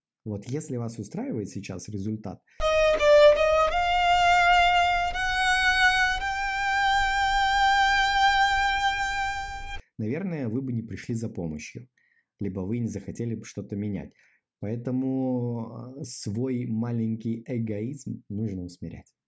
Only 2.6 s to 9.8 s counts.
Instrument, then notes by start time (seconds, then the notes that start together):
violin
2.60 D#5
2.99 D5
3.36 D#5
3.71 F5
5.13 F#5
6.20 G5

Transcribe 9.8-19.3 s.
наверное, вы бы не пришли за помощью, либо вы не захотели бы что-то менять. Поэтому э, свой маленький эгоизм нужно усмирять.